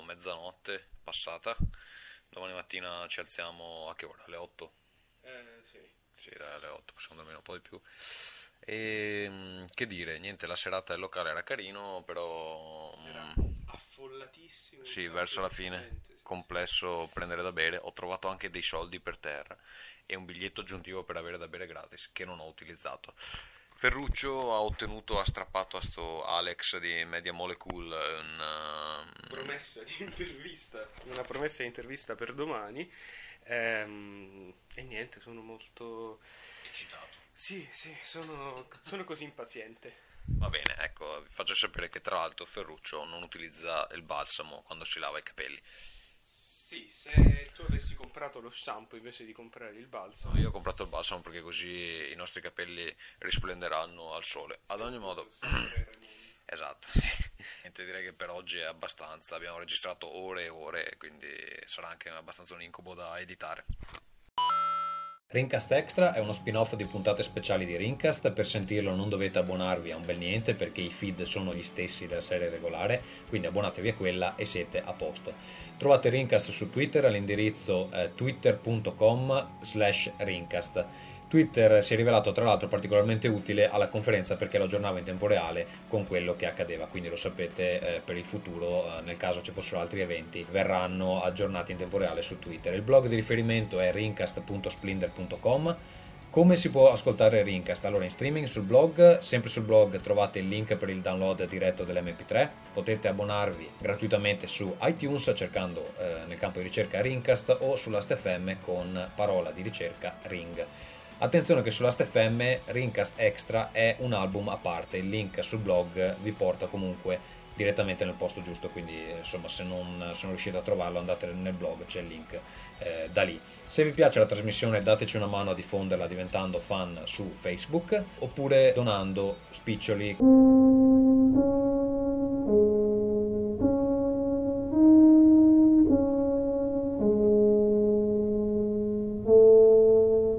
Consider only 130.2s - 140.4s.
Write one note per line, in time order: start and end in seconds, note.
130.20 131.33 C4
131.34 132.46 C#4
132.46 133.59 G#3
133.60 134.71 C#4
134.71 135.84 D#4
135.89 136.99 C#4
136.99 139.25 G#3
139.25 140.38 A3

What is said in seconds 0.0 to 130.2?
mezzanotte passata, domani mattina ci alziamo a che ora? Alle 8? Eh, sì. Sì, dai, alle 8 possiamo dormire un po' di più. E mm, che dire, niente, la serata del locale era carino, però mm, Affollatissimo. sì, verso la fine, complesso prendere da bere. Ho trovato anche dei soldi per terra e un biglietto aggiuntivo per avere da bere gratis che non ho utilizzato. Ferruccio ha ottenuto, ha strappato a sto Alex di Media Molecule un, um, Promessa di intervista. Una promessa di intervista per domani. Ehm, e niente, sono molto... Eccitato. Sì, sì, sono, sono così impaziente. Va bene, ecco, vi faccio sapere che tra l'altro Ferruccio non utilizza il balsamo quando si lava i capelli. Sì, se tu avessi comprato lo shampoo invece di comprare il balsamo. No, io ho comprato il balsamo perché così i nostri capelli risplenderanno al sole. Ad ogni modo... Esatto, sì. Niente, direi che per oggi è abbastanza. Abbiamo registrato ore e ore, quindi sarà anche abbastanza un incubo da editare. Rincast Extra è uno spin-off di puntate speciali di Rincast, per sentirlo non dovete abbonarvi a un bel niente perché i feed sono gli stessi della serie regolare, quindi abbonatevi a quella e siete a posto. Trovate Rincast su Twitter all'indirizzo eh, twitter.com slash Rincast Twitter si è rivelato tra l'altro particolarmente utile alla conferenza perché lo aggiornava in tempo reale con quello che accadeva, quindi lo sapete eh, per il futuro, eh, nel caso ci fossero altri eventi, verranno aggiornati in tempo reale su Twitter. Il blog di riferimento è rincast.splendor.com. Come si può ascoltare Rincast? Allora in streaming sul blog, sempre sul blog trovate il link per il download diretto dell'MP3, potete abbonarvi gratuitamente su iTunes cercando eh, nel campo di ricerca Rincast o sull'AstFM con parola di ricerca Ring. Attenzione che sull'Ast.fm Rincast Extra è un album a parte, il link sul blog vi porta comunque direttamente nel posto giusto, quindi insomma se non, se non riuscite a trovarlo andate nel blog, c'è il link eh, da lì. Se vi piace la trasmissione dateci una mano a diffonderla diventando fan su Facebook oppure donando spiccioli